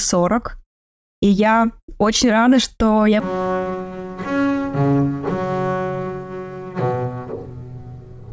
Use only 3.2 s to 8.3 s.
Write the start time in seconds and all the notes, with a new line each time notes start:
3.20 F#3
4.24 C#4
4.74 C#3
5.28 F#3
6.79 B2